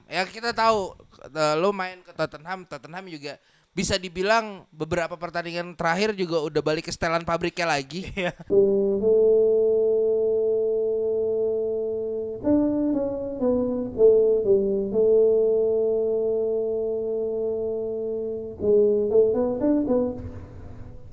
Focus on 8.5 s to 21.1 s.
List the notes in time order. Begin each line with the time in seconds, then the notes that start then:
8.50 G3
9.00 A3
12.43 D4
12.93 C#4
13.39 B3
13.97 A3
14.44 G3
14.91 A3
18.61 G#3
19.10 A3
19.34 B3
19.60 D4
19.87 B3